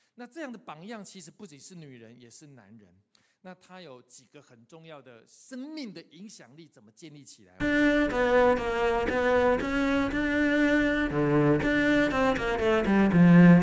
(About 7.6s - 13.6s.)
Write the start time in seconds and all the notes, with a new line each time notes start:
7.60 D4
8.10 B3
8.57 A#3
9.09 B3
9.60 C#4
10.11 D4
11.10 D3
11.62 D4
12.11 C4
12.36 A#3
12.59 A3
12.85 G3
13.12 F3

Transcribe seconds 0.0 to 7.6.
那这样的榜样其实不仅是女人，也是男人。那他有几个很重要的生命的影响力怎么建立起来？